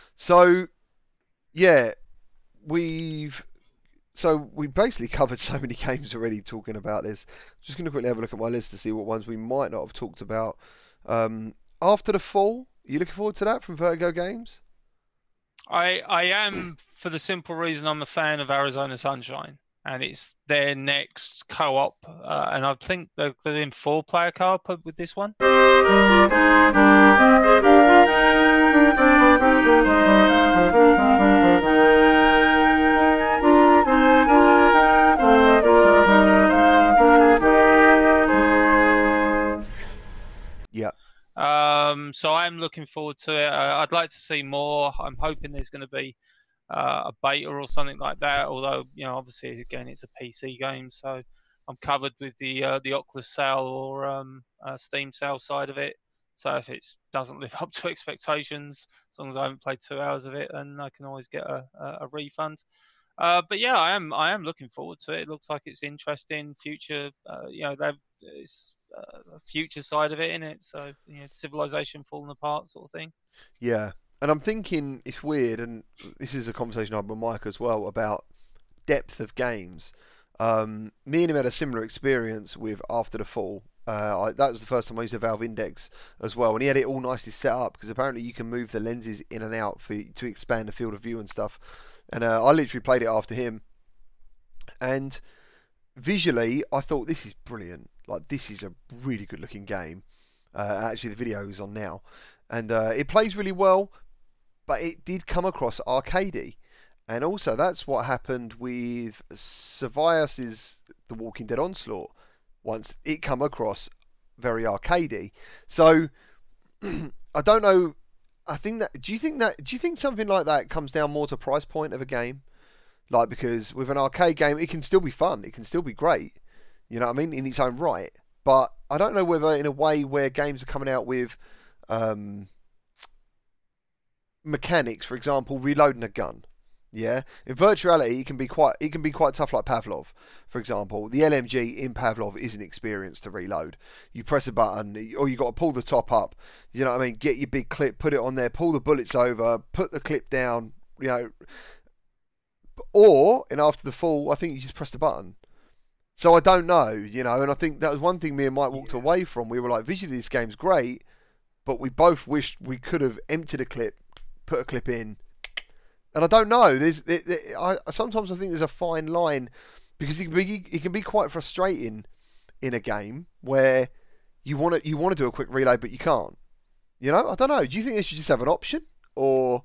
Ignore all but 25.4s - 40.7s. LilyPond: <<
  \new Staff \with { instrumentName = "flute" } { \time 4/4 \tempo 4 = 135 dis''4. d''8 c''4 ais'4 | dis''4 f''4 g''2~ | g''2 dis''4 f''4~ | f''2 g''2~ |
g''4. gis''8 ais''4 gis''4~ | gis''4 g''4 f''8 dis''8 d''4 | dis''4 f''2 dis''4~ | dis''4 c''2. | }
  \new Staff \with { instrumentName = "oboe" } { \time 4/4 c''4 ais'4 gis'4 g'4~ | g'8 c''8 ais'2. | d''4 g'4 c''2 | ais'1~ |
ais'2. c''4 | ais'2 c''4 ais'4~ | ais'4 c''4 ais'8 gis'8 g'4~ | g'4 gis'2. | }
  \new Staff \with { instrumentName = "clarinet" } { \time 4/4 g'4. f'8 dis'4 d'4 | c'8 gis'8 g'8 f'8 dis'2 | d'4 dis'2. | d'8 c'8 d'4 dis'2~ |
dis'2 f'4 dis'4 | f'4 dis'4 c'4 f'4 | dis'2 d'4 dis'4~ | dis'1 | }
  \new Staff \with { instrumentName = "bassoon" } { \time 4/4 c'4 g4 gis4 g4 | c'4 d'4 dis'4. d'8 | c'8 b8 c'8 ais8 gis8 g8 gis8 f8 | ais8 gis8 g8 f8 dis2~ |
dis4 dis'4 d'4 c'4 | d'4 dis'4 a4 ais8 gis8 | g4 gis4 ais4 dis4~ | dis4 gis2. | }
>>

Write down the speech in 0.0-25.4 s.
So, yeah, we've so we basically covered so many games already talking about this. Just going to quickly have a look at my list to see what ones we might not have talked about. Um, After the Fall, are you looking forward to that from Vertigo Games? I I am for the simple reason I'm a fan of Arizona Sunshine, and it's their next co-op, uh, and I think they're, they're in four-player co-op with this one.